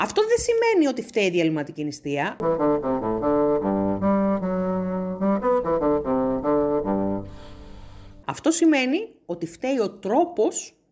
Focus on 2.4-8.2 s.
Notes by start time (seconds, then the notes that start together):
2.40 E3
2.57 D3
2.81 C3
3.00 A2
3.20 D3
3.60 G2
4.00 G3
4.40 F#3
5.19 G3
5.41 B3
5.63 E3
5.79 D3
6.03 C3
6.42 D3
6.83 G2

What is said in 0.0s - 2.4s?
Αυτό δεν σημαίνει ότι φταίει η διαλυματική νηστεία.